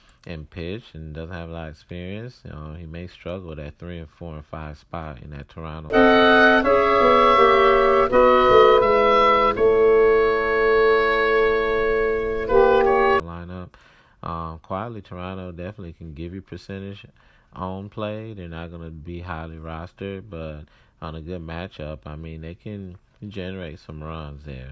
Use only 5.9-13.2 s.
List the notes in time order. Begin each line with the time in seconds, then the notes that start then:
5.90 C4 A4 D#5 F#5
6.61 C#4 G#4 C#5 E5
7.01 B3
7.36 A#3 G4
8.09 B3 F#4 B4 D#5
8.50 A3
8.81 G#3 E4 E5
9.55 A3 A4 C#5
12.47 A#3 G4 B4
12.85 C#5